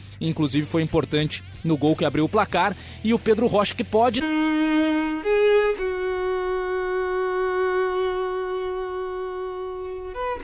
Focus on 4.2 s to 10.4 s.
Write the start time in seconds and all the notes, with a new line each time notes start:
4.20 D#4
5.23 G#4
5.78 F#4
10.14 B4